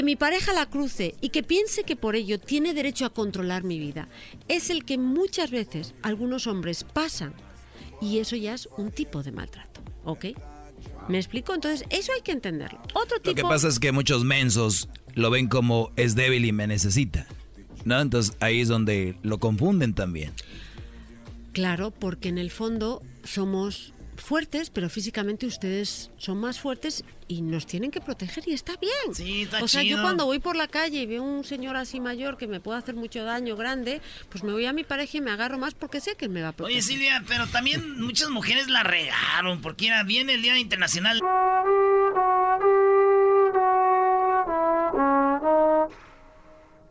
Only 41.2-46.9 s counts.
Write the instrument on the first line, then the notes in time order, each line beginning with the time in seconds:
trombone
41.20 F#4
41.64 G4
42.14 F#4
42.60 G4
43.53 F#4
44.46 E4
44.95 C#4
45.42 D#4